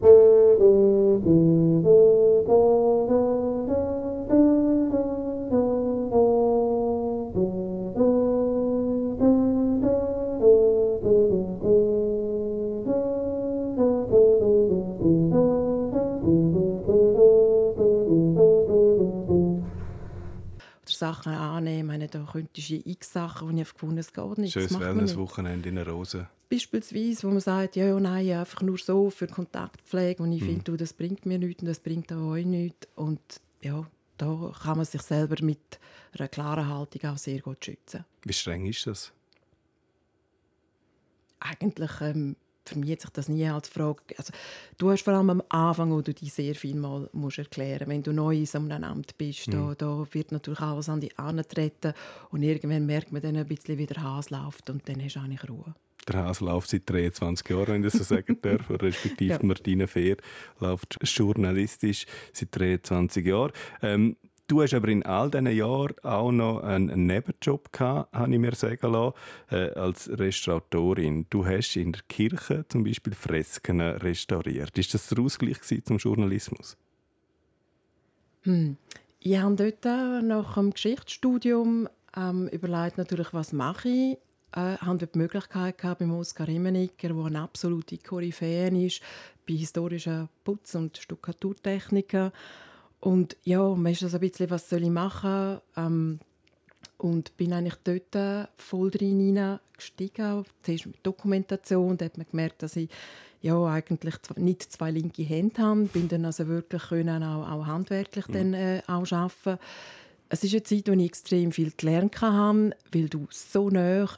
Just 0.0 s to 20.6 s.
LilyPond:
\new Staff \with { instrumentName = "tuba" } { \time 4/4 \tempo 4 = 98 a4 g4 e4 a4 | ais4 b4 cis'4 d'4 | cis'4 b4 ais2 | fis4 b2 c'4 |
cis'4 a4 gis8 fis8 gis4~ | gis4 cis'4. b8 a8 gis8 | fis8 e8 b4 cis'8 e8 fis8 gis8 | a4 gis8 e8 a8 gis8 fis8 f8 | }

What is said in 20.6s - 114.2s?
Oder Sachen annehmen, da könntest du x Sachen, die ich einfach gefunden es geht nicht. Schönes Wellness-Wochenende in der Rose. Beispielsweise, wo man sagt, ja, nein, einfach nur so für Kontaktpflege und ich mhm. finde, das bringt mir nichts und das bringt auch euch nichts und ja, da kann man sich selber mit einer klaren Haltung auch sehr gut schützen. Wie streng ist das? Eigentlich ähm, hat sich das nie als Frage... Also, du hast vor allem am Anfang, wo du dich sehr viel mal musst erklären Wenn du neu in so einem Amt bist, mhm. da, da wird natürlich alles an dich antreten und irgendwann merkt man dann ein bisschen, wie der Hase läuft und dann hast du eigentlich Ruhe. Der Hase läuft seit 23 Jahren, wenn ich das so sagen darf, respektive ja. Martina Fehr läuft journalistisch seit 23 Jahren. Ähm, Du hast aber in all diesen Jahren auch noch einen Nebenjob gehabt, habe ich mir sagen lassen, äh, als Restauratorin. Du hast in der Kirche zum Beispiel Fresken restauriert. Ist das der Ausgleich zum Journalismus? Hm. Ich habe dort nach dem Geschichtsstudium ähm, überlegt, natürlich, was mache ich. Äh, haben die Möglichkeit gehabt, beim Oskar Immenicker, der eine absolute Koryphäe ist, bei historischen Putz- und Stuckaturtechniken. Und ja, man ist so ein bisschen, was soll ich machen? Ähm, und bin eigentlich dort voll drin gestiegen. Zuerst mit Dokumentation, da hat man gemerkt, dass ich ja, eigentlich nicht zwei linke Hände habe. Bin dann also wirklich können auch, auch handwerklich mhm. dann, äh, auch arbeiten es ist eine Zeit, in der ich extrem viel gelernt habe, weil du so nah